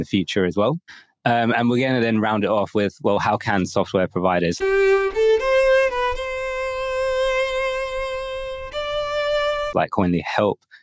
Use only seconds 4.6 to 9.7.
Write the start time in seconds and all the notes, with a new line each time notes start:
4.60 G4
5.14 A4
5.39 C5
5.89 B4
6.15 C5
8.72 D5